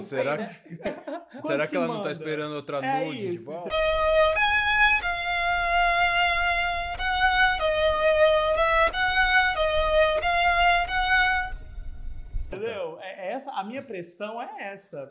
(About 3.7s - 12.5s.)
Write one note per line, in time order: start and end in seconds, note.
3.70 4.35 D#5
4.35 5.00 G#5
5.01 6.97 F5
6.97 7.59 F#5
7.59 8.56 D#5
8.56 8.89 E5
8.93 9.55 F#5
9.55 10.20 D#5
10.21 10.87 F5
10.87 11.52 F#5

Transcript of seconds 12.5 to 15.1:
Entendeu? É, é essa, a minha pressão é essa.